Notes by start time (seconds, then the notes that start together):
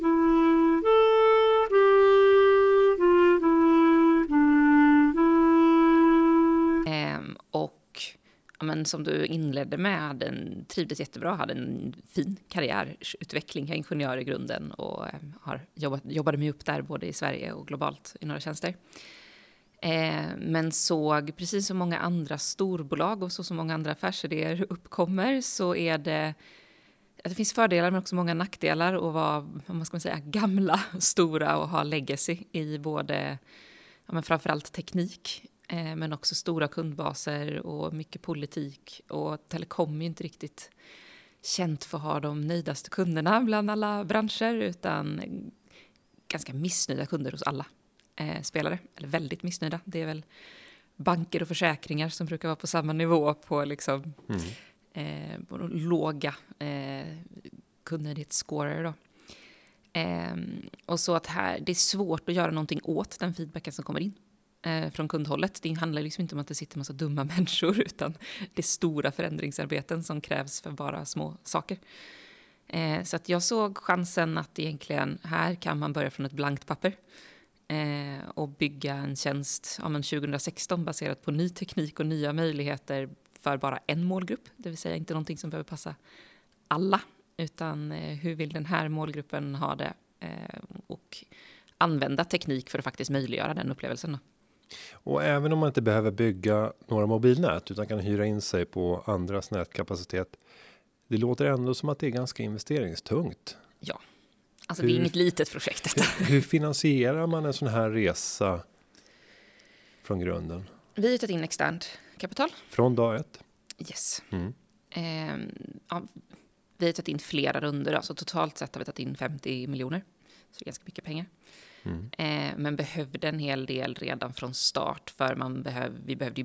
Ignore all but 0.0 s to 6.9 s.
0.00 E4
0.82 A4
1.70 G4
2.97 F4
3.39 E4
4.28 D4
5.13 E4